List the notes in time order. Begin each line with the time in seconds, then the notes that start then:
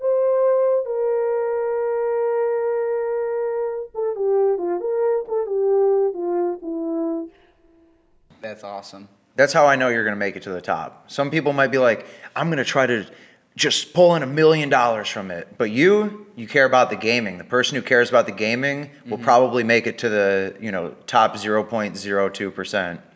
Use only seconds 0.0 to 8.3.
0.00 C5
0.85 A#4
3.94 A4
4.15 G4
4.58 F4
4.80 A#4
5.28 A4
5.46 G4
6.13 F4
6.61 E4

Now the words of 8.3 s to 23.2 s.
That's awesome. That's how I know you're going to make it to the top. Some people might be like, I'm going to try to just pull in a million dollars from it. But you, you care about the gaming. The person who cares about the gaming will Mm-hmm. probably make it to the, you know, top 0.02%